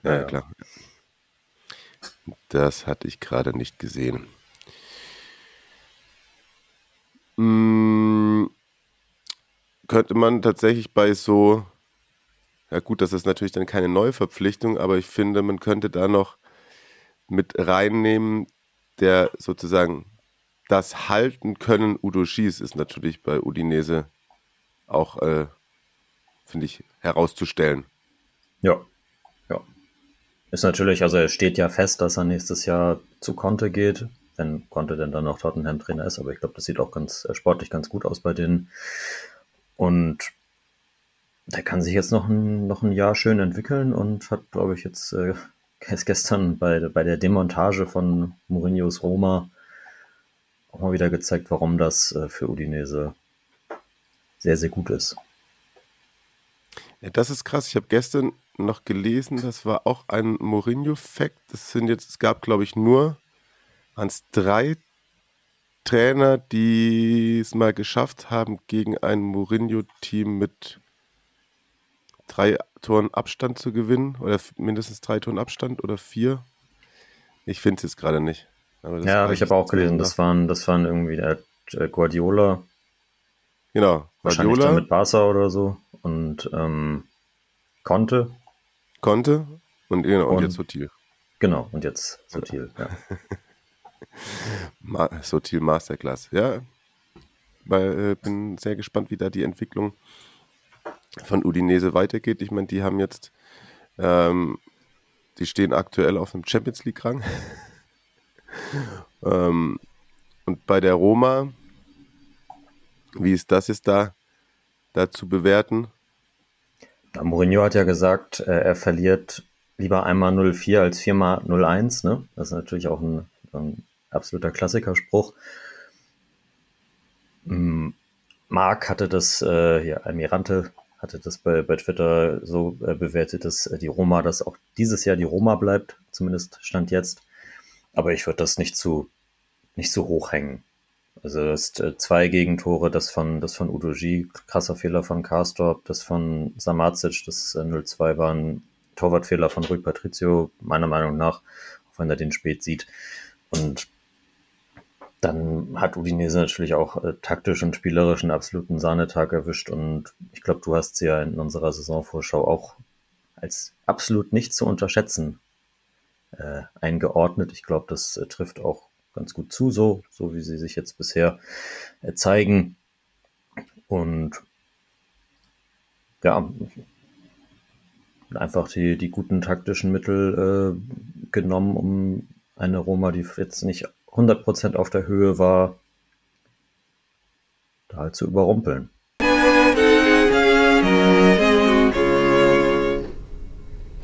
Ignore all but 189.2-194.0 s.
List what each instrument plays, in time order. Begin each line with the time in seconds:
189.20 cello B3, viola D4, violin B4 G#5
189.72 cello C4, viola D#4, violin A4 F#5
190.04 violin G#4
190.26 viola C#4, cello C#4, violin F5
190.82 cello F#3, violin A#4 D#5
191.37 cello G#3, viola C4, violin G#4
191.66 violin F#4
191.92 cello C#3, viola G#3, violin F4 C#5